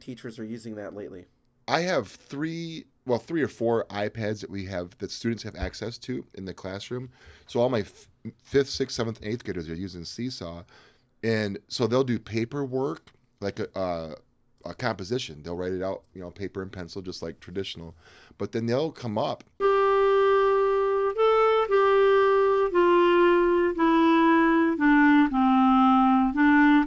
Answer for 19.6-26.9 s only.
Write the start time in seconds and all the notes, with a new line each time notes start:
19.60 G4
21.15 A4
21.68 G4
22.71 F4
23.75 E4
24.77 D4
25.30 C4
26.33 D4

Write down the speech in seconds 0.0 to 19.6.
teachers are using that lately. I have three, well, three or four iPads that we have that students have access to in the classroom. So all my f- fifth, sixth, seventh, eighth graders are using Seesaw, and so they'll do paperwork like a, uh, a composition. They'll write it out, you know, paper and pencil, just like traditional. But then they'll come up,